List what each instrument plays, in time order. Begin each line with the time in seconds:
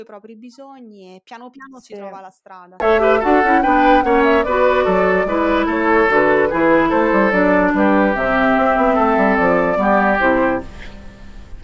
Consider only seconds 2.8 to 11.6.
2.80 bassoon A3, clarinet A4, oboe C#5, flute E5
2.99 clarinet G4, oboe B4
3.19 bassoon D4, clarinet F#4, oboe A4, flute F#5
3.43 bassoon C#4, clarinet E4
3.62 bassoon B3, clarinet D4, oboe B4, flute G5
4.02 bassoon A#3, clarinet C#4, oboe C#5, flute F#5
4.23 flute E5
4.43 bassoon B3, clarinet F#4, oboe B4, flute D5
4.84 bassoon F#3, oboe A4
5.25 bassoon G#3, clarinet E4, oboe B4
5.66 bassoon A3, oboe A4, flute C#5
6.07 bassoon D3, clarinet F#4, flute B4
6.49 bassoon E3, clarinet E4, oboe G#4
6.88 bassoon A3, oboe A4, flute C5
7.12 bassoon G3
7.31 bassoon F#3, clarinet D4, flute D5
7.73 bassoon G3, oboe G4, flute B4
8.13 bassoon C3, clarinet C4, flute E5
8.56 bassoon C4
8.76 bassoon B3
8.94 bassoon A3, oboe A4
9.17 bassoon G3
9.36 bassoon F3, flute D5
9.75 bassoon G3, clarinet B3, oboe G4
10.19 bassoon C3, clarinet E4, flute C5